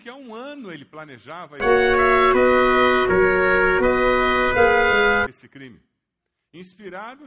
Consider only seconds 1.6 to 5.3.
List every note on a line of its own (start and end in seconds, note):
1.60 2.33 A#3
1.60 4.54 F#4
1.60 2.33 C#5
1.60 1.97 F#5
1.97 2.34 E5
2.33 3.06 B3
2.33 3.06 B4
2.33 3.08 D#5
3.08 3.79 F#3
3.08 3.81 A#4
3.08 3.81 C#5
3.79 4.52 B3
3.79 5.27 B4
3.79 4.54 D#5
4.54 4.90 A#3
4.54 5.27 G#4
4.54 5.27 F5
4.90 5.26 G#3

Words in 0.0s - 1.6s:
que há um ano ele planejava